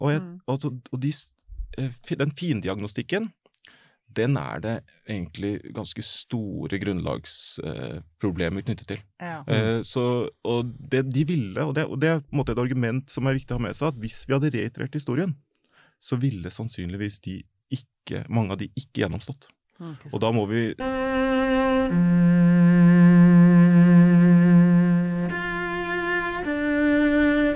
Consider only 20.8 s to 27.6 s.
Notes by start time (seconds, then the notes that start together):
20.80 C4
21.90 F3
25.30 F4
26.44 D4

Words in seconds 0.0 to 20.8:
Og, jeg, Mm. altså, og de, eh, den findiagnostikken, den er det egentlig ganske store grunnlagsproblemer knyttet til. Ja. Eh, så, og det de ville, og det, og det er på en måte et argument som er viktig å ha med seg, at hvis vi hadde reiterert historien, så ville sannsynligvis de ikke, mange av de ikke gjennomstått. Mm, Og da må vi,